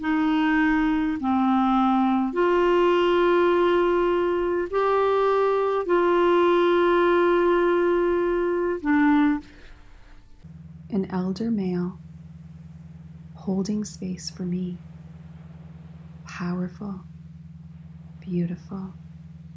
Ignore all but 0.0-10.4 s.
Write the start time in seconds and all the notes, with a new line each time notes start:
0.00 D#4
1.20 C4
2.33 F4
4.70 G4
5.86 F4
8.81 D4